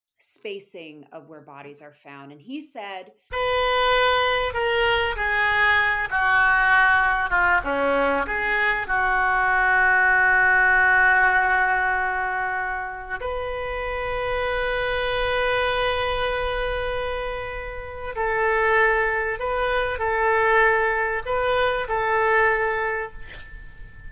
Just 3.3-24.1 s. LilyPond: \new Staff \with { instrumentName = "oboe" } { \time 4/4 \tempo 4 = 97 b'2 ais'4 gis'4~ | gis'8 fis'2 f'8 cis'4 | gis'4 fis'2.~ | fis'1 |
b'1~ | b'1 | a'2 b'4 a'4~ | a'4 b'4 a'2 | }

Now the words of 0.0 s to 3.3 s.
spacing of where bodies are found. And he said